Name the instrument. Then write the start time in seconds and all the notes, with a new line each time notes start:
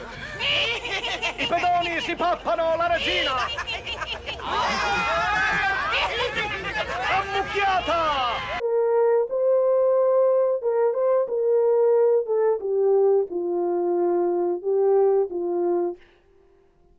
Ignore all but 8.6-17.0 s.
horn
8.60 A#4
9.29 C5
10.62 A#4
10.93 C5
11.28 A#4
12.26 A4
12.59 G4
13.30 F4
14.62 G4
15.30 F4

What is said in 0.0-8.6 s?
I pedoni si pappano la regina! Ammucchiata!